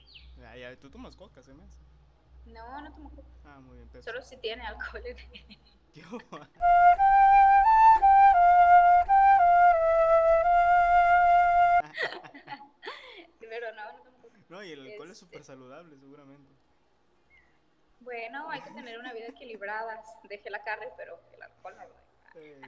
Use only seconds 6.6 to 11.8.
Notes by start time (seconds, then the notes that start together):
6.60 F5
6.97 G5
7.63 A5
8.01 G5
8.33 F5
9.07 G5
9.38 F5
9.73 E5
10.43 F5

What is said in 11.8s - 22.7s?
Pero no, no tomo coca. No, y el alcohol es súper este saludable, seguramente. Bueno, hay que tener una vida equilibrada. Deje la carne, pero el alcohol no lo deja.